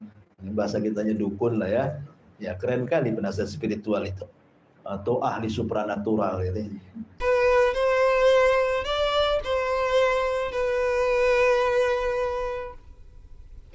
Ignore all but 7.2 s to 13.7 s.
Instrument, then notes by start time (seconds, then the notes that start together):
violin
7.20 B4
7.74 C5
8.84 D5
9.44 C5
10.51 B4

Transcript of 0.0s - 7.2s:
Ini bahasa kitanya dukun lah ya. Ya keren kali penasehat spiritual itu. Atau ahli supranatural gitu.